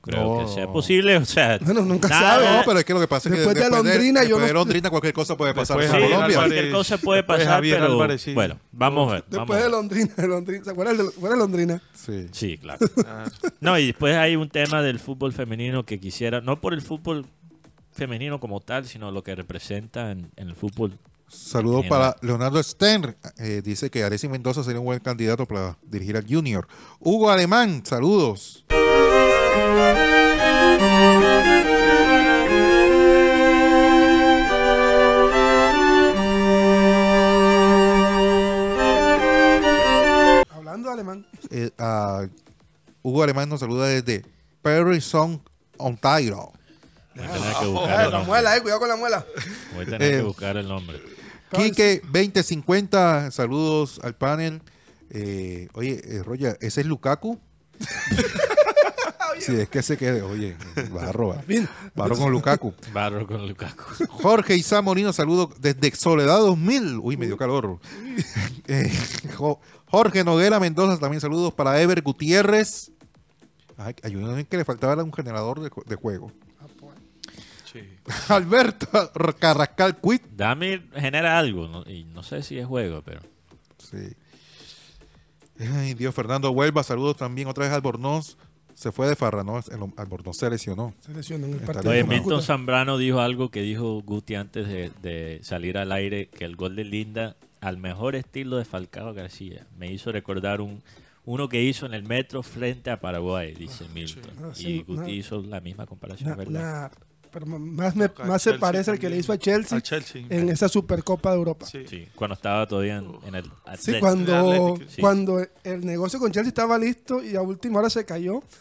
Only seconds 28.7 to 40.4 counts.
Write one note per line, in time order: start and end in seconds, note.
28.70 28.91 D#4
28.70 29.51 G4
28.70 29.11 A#4
28.70 29.74 D#5
28.91 29.09 C#4
29.09 29.30 C4
29.09 29.73 C5
29.30 29.51 A#3
29.51 29.95 G#3
29.51 29.93 G#4
29.76 29.95 D5
29.76 29.93 F5
29.93 30.37 D#4
29.93 30.35 A#4
29.93 30.78 D#5
29.93 30.35 G5
30.37 30.78 C4
30.37 30.58 D#4
30.37 30.79 G#5
30.59 30.79 F4
30.78 31.20 G3
30.78 31.42 G4
30.78 31.18 D5
30.78 31.21 A#5
31.18 31.43 C4
31.18 31.39 D#5
31.18 31.63 G#5
31.42 31.62 D4
31.42 31.63 F4
31.42 31.64 F5
31.62 31.83 D#4
31.62 32.47 D#4
31.62 32.06 A#4
31.62 32.47 G5
31.87 32.04 D4
32.04 32.24 C4
32.04 34.47 C5
32.24 32.45 A#3
32.48 32.68 G#3
32.48 33.31 F4
32.48 32.90 G#5
32.68 32.87 A#3
32.87 34.45 C4
32.87 35.29 G5
33.31 34.46 E4
34.48 35.30 B3
34.48 35.74 G4
34.48 35.31 D5
35.29 35.70 C4
35.29 35.73 E5
35.29 36.13 A5
35.70 36.12 D4
35.70 36.14 F#4
35.70 38.77 D5
36.13 38.75 G3
36.13 40.01 G4
36.13 38.77 A#5
38.75 38.96 C4
38.75 38.97 D#5
38.75 39.18 A5
38.97 39.19 D4
38.97 39.18 D5
39.18 39.61 D#4
39.18 39.61 C5
39.18 39.60 G5
39.61 39.82 D4
39.61 40.25 D5
39.61 40.03 A#5
39.82 40.03 C4
40.01 40.43 D4
40.01 40.43 F#4
40.01 40.43 A5
40.25 40.43 C5